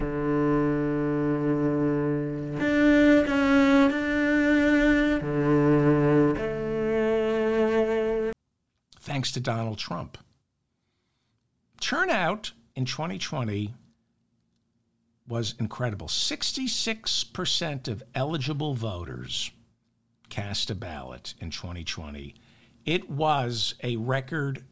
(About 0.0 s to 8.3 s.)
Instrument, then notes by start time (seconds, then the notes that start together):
cello
0.00 D3
2.60 D4
3.27 C#4
3.90 D4
5.21 D3
6.37 A3